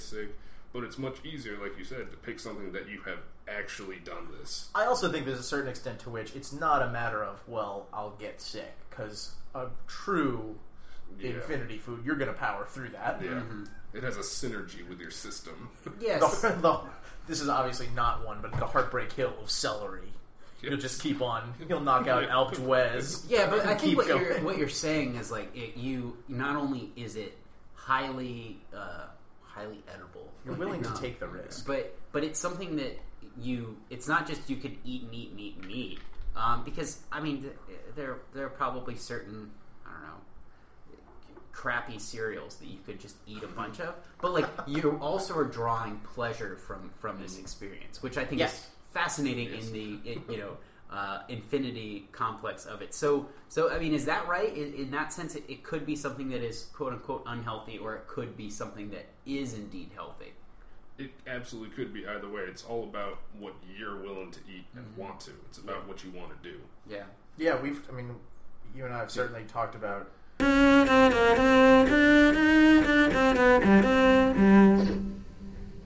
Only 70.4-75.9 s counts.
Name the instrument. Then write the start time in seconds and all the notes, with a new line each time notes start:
cello
70.40 C#4
70.87 C4
71.11 A#3
71.36 C4
71.89 D4
72.34 D#4
72.85 D4
73.13 C4
73.36 B3
73.63 G3
73.82 C4
74.36 G3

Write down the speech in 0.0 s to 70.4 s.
sick? But it's much easier, like you said, to pick something that you have actually done this. I also think there's a certain extent to which it's not a matter of well, I'll get sick because a true Yeah. infinity food, you're going to power through that. Yeah, mm-hmm. it has a synergy with your system. Yes. The, the, this is obviously not one, but the heartbreak hill of celery. You'll just keep on. You'll knock out Yeah. Alpe d'Huez. Yeah, but I think Keep what you're what you're saying is like it, you not only is it highly uh, highly edible, You're willing to take the risk. but but it's something that you it's not just you could eat and eat and eat and eat um, because I mean th- there there are probably certain I don't know crappy cereals that you could just eat a bunch of but like you also are drawing pleasure from from this experience which I think Yes. is fascinating Yes. in the in, you know uh, infinity complex of it so so I mean is that right in, in that sense it, it could be something that is quote unquote unhealthy or it could be something that is indeed healthy It absolutely could be either way. It's all about what you're willing to eat and want to. It's about what you want to do. yeah Yeah, we've. I mean, you and I have certainly talked about